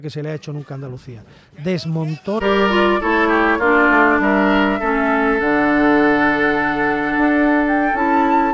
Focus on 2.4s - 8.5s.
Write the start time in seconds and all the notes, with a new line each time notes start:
2.40 G3 G4 A#4 D5
2.69 F4
3.00 A3 E4 A4 C#5
3.28 G4
3.58 A#3 D4 F4 D5
3.89 A3
4.19 G3 A#4 E5
4.79 A3 C#4 A4
5.39 D3 D4 F#5
7.16 D4
7.67 G5
7.93 C#4 E4 A5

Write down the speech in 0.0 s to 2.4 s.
que se le ha hecho nunca a Andalucía. Desmontó